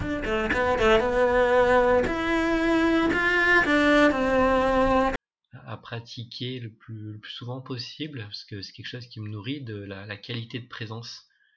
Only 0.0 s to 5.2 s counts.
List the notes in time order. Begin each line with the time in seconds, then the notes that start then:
0.00 D4
0.24 A3
0.52 B3
0.79 A3
1.00 B3
2.07 E4
3.13 F4
3.65 D4
4.11 C4